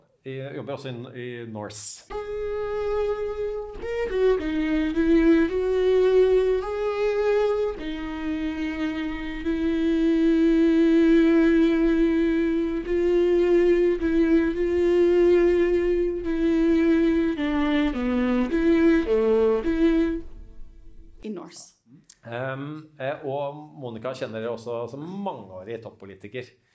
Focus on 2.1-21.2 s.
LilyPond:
\new Staff \with { instrumentName = "viola" } { \time 4/4 \tempo 4 = 106 gis'2. ais'8 fis'8 | dis'4 e'4 fis'2 | gis'2 dis'2~ | dis'4 e'2.~ |
e'2. f'4~ | f'4 e'4 f'2~ | f'4 e'2 d'4 | b4 e'4 a4 e'4 | }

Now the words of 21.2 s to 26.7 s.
I Norse. Um, og Monica kjenner dere også som mangeårig toppolitiker.